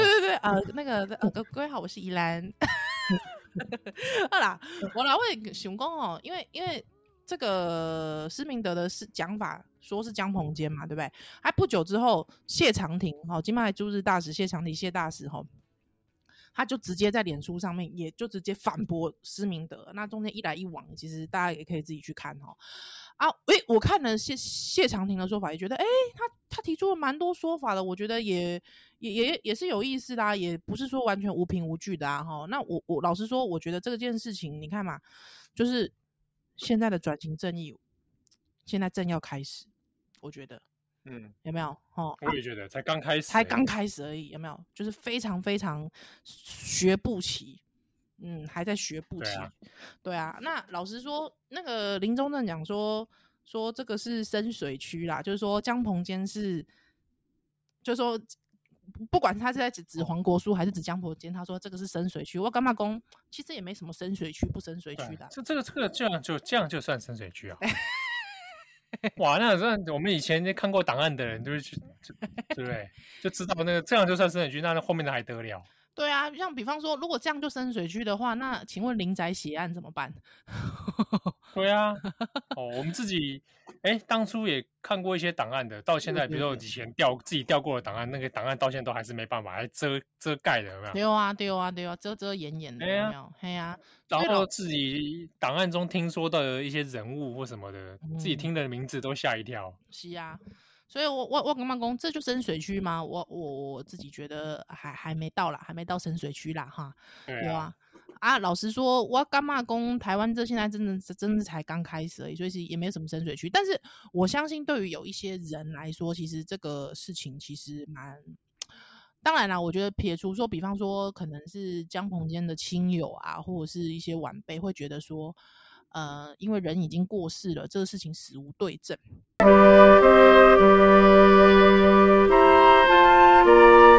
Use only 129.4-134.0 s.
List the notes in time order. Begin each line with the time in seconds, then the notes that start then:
129.40 G3 G4 B4 D5
130.00 C4 C5 D#5
130.55 G3 B4 D5
132.28 E4 C5 A#5
132.87 F4 A5
133.44 A#3 D5 A#5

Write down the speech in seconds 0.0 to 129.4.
对对对，呃，那个呃，各位好，我是宜兰。好啦，我来问熊公哦，因为因为这个施明德的是讲法，说是江鹏坚嘛，对不对？还不久之后，谢长廷哈，金麦驻日大使谢长廷谢大使哈。他就直接在脸书上面，也就直接反驳施明德。那中间一来一往，其实大家也可以自己去看哈。啊，诶、我看了谢谢长廷的说法，也觉得，诶、他他提出了蛮多说法的，我觉得也也也也是有意思的，啊，也不是说完全无凭无据的啊。哈，那我我老实说，我觉得这件事情，你看嘛，就是现在的转型正义，现在正要开始，我觉得。嗯，有没有？哦，我也觉得才刚开始，才刚开始而已，有没有？就是非常非常学步期，嗯，还在学步期。对啊，对啊。那老实说，那个林中正讲说说这个是深水区啦，就是说江鹏坚是，就是说不管他是在指指黄国书还是指江鹏坚，他说这个是深水区。我干嘛公？其实也没什么深水区不深水区的。这这个这个这样就这样就算深水区啊。哇，那算我们以前看过档案的人，都是去，对不对？就知道那个这样就算是很虚，那后面的还得了？对啊，像比方说，如果这样就深水区的话，那请问林宅血案怎么办？对啊，哦，我们自己哎，当初也看过一些档案的，到现在，比如说以前调自己调过的档案，那个档案到现在都还是没办法，还遮遮盖的，有没有？对啊，对啊，对啊，遮遮掩掩的，有没有？嘿啊，然后自己档案中听说的一些人物或什么的，自己听的名字都吓一跳。是啊。所以我，我我我跟妈公，这就深水区吗？我我我自己觉得还还没到啦，还没到深水区啦，哈。对啊。啊，啊，老实说，我跟嘛公，台湾这现在真的是真的才刚开始而已，所以是也没有什么深水区。但是我相信，对于有一些人来说，其实这个事情其实蛮……当然啦，我觉得撇除说，比方说可能是江鹏坚的亲友啊，或者是一些晚辈会觉得说，呃，因为人已经过世了，这个事情死无对证。